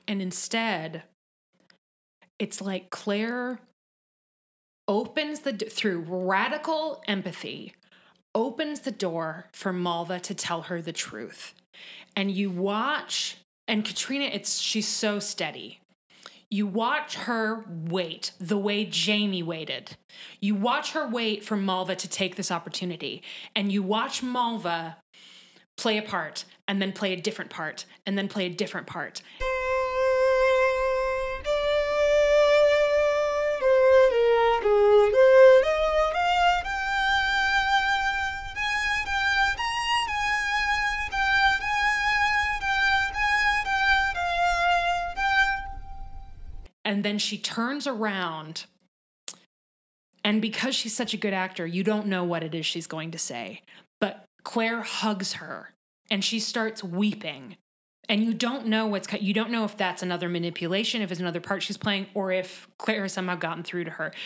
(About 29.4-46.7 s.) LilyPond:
\new Staff \with { instrumentName = "violin" } { \time 4/4 \tempo 4 = 118 c''1 | d''1~ | d''16 c''4 ais'4 gis'4 c''8.~ | c''16 dis''4 f''4 g''4.~ g''16~ |
g''2 gis''4 g''4 | ais''4 gis''2 g''4 | gis''2 g''4 gis''4 | g''4 f''2 g''4 | }